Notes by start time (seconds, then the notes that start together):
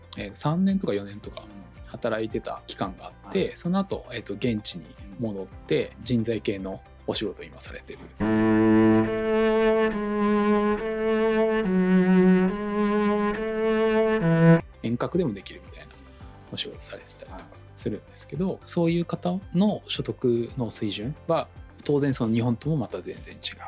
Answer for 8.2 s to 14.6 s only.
8.20 A2
9.06 A3
9.92 G#3
10.79 A3
11.64 F#3
12.49 G#3
13.35 A3
14.20 E3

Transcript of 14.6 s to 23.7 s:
遠隔でもできるみたいなお仕事されてたりとかするんですけど、そういう方の所得の水準は当然その日本ともまた全然違う。